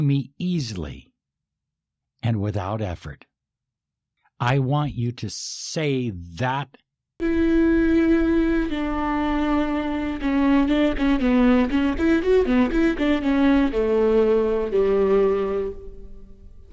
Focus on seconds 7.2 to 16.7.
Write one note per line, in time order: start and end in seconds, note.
7.20 8.70 E4
8.70 10.20 D4
10.21 10.68 C#4
10.68 10.93 D4
10.98 11.20 C#4
11.20 11.70 B3
11.70 11.95 C#4
11.98 12.22 E4
12.22 12.45 F#4
12.45 12.70 B3
12.71 12.96 E4
12.97 13.21 D4
13.21 13.71 C#4
13.72 14.71 A3
14.71 15.71 G3